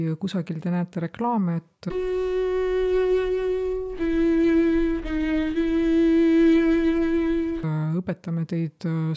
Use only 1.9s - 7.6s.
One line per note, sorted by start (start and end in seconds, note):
1.90 3.96 F#4
3.99 5.03 E4
5.03 5.55 D#4
5.55 7.63 E4